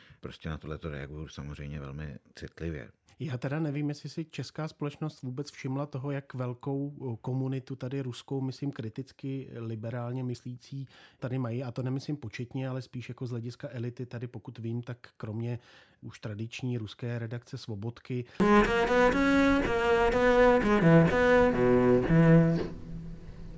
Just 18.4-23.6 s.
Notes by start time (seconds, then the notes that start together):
18.40 G#3
18.65 A#3
18.87 B3
19.12 C#4
19.65 A#3
20.12 B3
20.63 G#3
20.82 E3
21.10 B3
21.53 B2
22.09 E3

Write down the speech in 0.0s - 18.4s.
prostě na tohle reagují samozřejmě velmi citlivě. Já teda nevím, jestli si česká společnost vůbec všimla toho, jak velkou eh, komunitu tady ruskou, myslím kriticky liberálně myslící, tady mají. A to nemyslím početně, ale spíš jako z hlediska elity tady, pokud vím, tak kromě už tradiční ruské redakce Svobodky